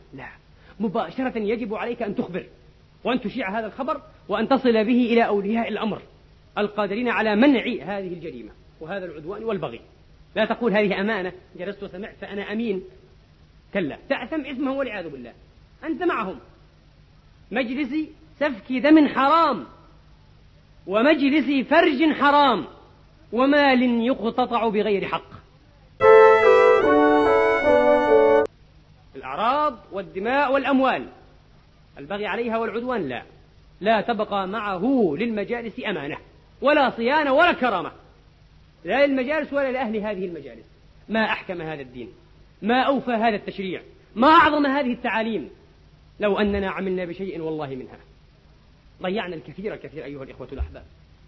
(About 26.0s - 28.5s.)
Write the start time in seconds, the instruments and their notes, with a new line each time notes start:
26.00 tuba A3, trombone A4, horn C5, trumpet E5
26.42 trombone G4, horn B4
26.79 tuba D4, horn A4, trumpet F#5
26.86 trombone F#4
27.24 tuba C#4, trombone E4
27.63 tuba B3, trombone D4, horn D5
28.05 tuba A3, horn C#5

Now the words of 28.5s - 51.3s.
الأعراض والدماء والأموال. البغي عليها والعدوان لا. لا تبقى معه للمجالس أمانة. ولا صيانة ولا كرامة. لا للمجالس ولا لأهل هذه المجالس. ما أحكم هذا الدين. ما أوفى هذا التشريع. ما أعظم هذه التعاليم. لو أننا عملنا بشيء والله منها. ضيعنا الكثير الكثير أيها الإخوة الأحباب.